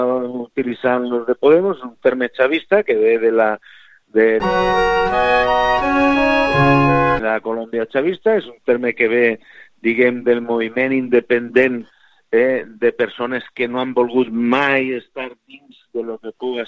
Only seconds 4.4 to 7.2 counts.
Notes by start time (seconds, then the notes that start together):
4.40 F#3 F#4 B4 A#5
4.74 A#4
5.09 B3 D#5 G#5
5.46 A#5
5.79 C#4 C#5 G#5
6.14 D#4
6.50 C#3 F4
6.86 B4